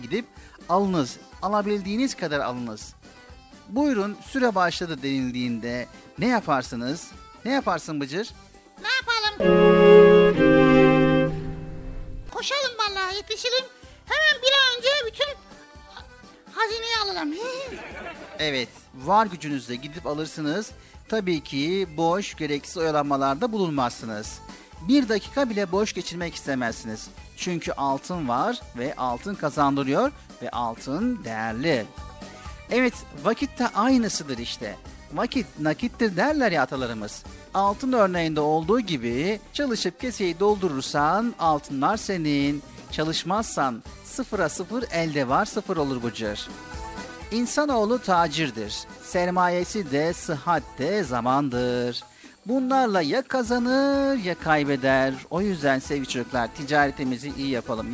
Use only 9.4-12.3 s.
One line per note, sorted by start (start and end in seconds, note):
9.40 10.33 F3
9.40 10.32 G#3
9.40 10.33 G#4
9.40 10.32 C#5
10.33 11.25 D#3
10.33 11.27 C4
10.33 11.29 G4
10.33 11.28 C5